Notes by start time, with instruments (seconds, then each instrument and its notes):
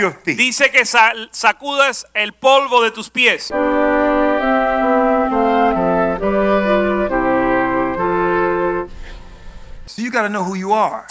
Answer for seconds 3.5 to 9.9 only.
3.50 bassoon B3, clarinet D4, oboe G4, flute D5
4.39 bassoon C4, clarinet C4, flute E5
4.80 bassoon B3
5.29 bassoon A3, oboe C5, flute F5
5.71 bassoon F3, oboe A4, flute E5
6.17 bassoon G3, clarinet G4, oboe B4, flute D5
6.64 clarinet F4
7.08 bassoon C3, clarinet E4, oboe G4, flute C5
7.96 bassoon F3, clarinet F4, oboe A4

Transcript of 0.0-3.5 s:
your feet. dice que sa- sacudas el polvo de tus pies.